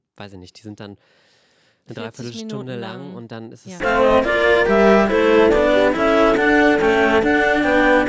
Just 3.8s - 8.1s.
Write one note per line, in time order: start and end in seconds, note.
3.80 4.22 A3
3.80 4.23 C4
3.80 4.23 C5
3.80 4.01 F5
4.01 4.23 D#5
4.22 4.65 A#3
4.22 4.65 F4
4.22 5.07 A#4
4.22 4.67 D5
4.65 5.10 G3
4.65 5.07 G4
4.65 5.09 E5
5.07 5.52 A3
5.07 5.50 E4
5.07 5.71 A4
5.07 5.49 C5
5.49 5.95 B3
5.49 5.92 D4
5.49 5.91 D5
5.72 5.93 G4
5.92 6.36 C#4
5.92 6.34 E4
5.92 7.64 A4
5.92 6.36 E5
6.36 6.78 D4
6.36 6.79 D4
6.36 6.79 F#5
6.79 7.22 A3
6.79 7.22 C#4
6.79 7.22 G5
7.22 7.64 D4
7.22 8.07 D4
7.22 7.62 F#5
7.62 8.06 B3
7.62 8.07 B4
7.62 8.05 G5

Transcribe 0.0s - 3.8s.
weiß ich nicht, die sind dann eine Dreiviertelstunde lang. lang. und dann ist es ja.